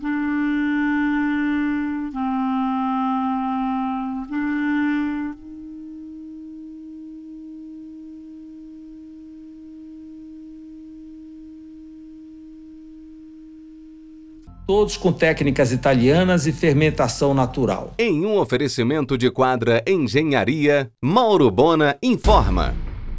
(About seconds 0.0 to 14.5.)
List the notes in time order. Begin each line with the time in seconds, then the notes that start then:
0.00 D4
2.11 C4
4.28 D4
5.34 D#4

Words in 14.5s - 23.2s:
todos com técnicas italianas e fermentação natural. Em um oferecimento de quadra Engenharia, Mauro Bona informa.